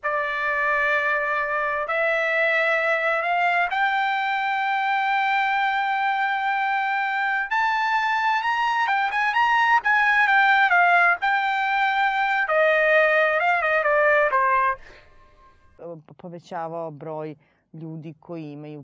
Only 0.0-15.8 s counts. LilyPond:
\new Staff \with { instrumentName = "trumpet" } { \time 4/4 \tempo 4 = 130 d''1 | e''2. f''4 | g''1~ | g''1~ |
g''16 a''2 ais''4 g''8 gis''16~ | gis''16 ais''4 gis''4 g''4 f''8.~ | f''16 g''2~ g''8. dis''4~ | dis''4 f''8 dis''8 d''4 c''4 | }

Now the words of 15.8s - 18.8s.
povećavao broj ljudi koji imaju